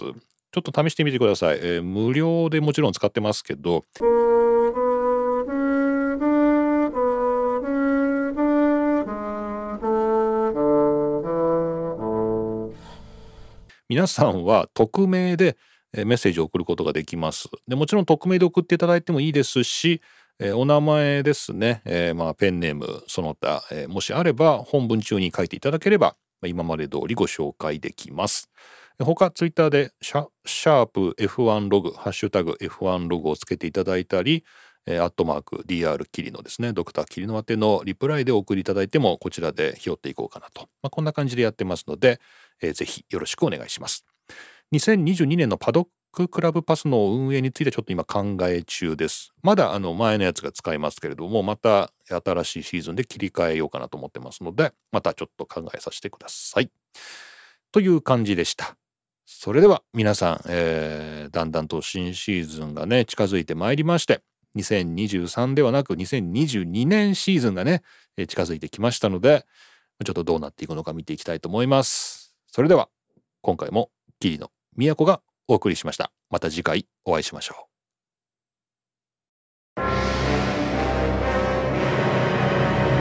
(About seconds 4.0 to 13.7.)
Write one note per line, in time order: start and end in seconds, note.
4.00 4.72 A#3
4.72 5.44 B3
5.45 6.18 C#4
6.18 6.90 D4
6.93 7.60 B3
7.60 8.33 C#4
8.35 9.05 D4
9.05 9.77 G#3
9.81 10.53 A3
10.53 11.22 D3
11.22 11.94 E3
11.97 12.69 A2